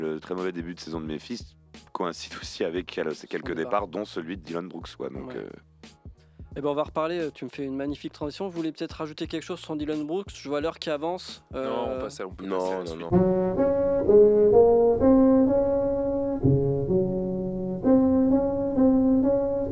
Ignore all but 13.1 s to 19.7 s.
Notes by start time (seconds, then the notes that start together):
13.11 F#3
13.56 C#4
14.07 G#3
14.52 A#3
15.00 C4
15.46 C#4
16.43 C#3
16.88 F#3
17.84 C4
18.30 C#4
18.75 C4
19.22 C#4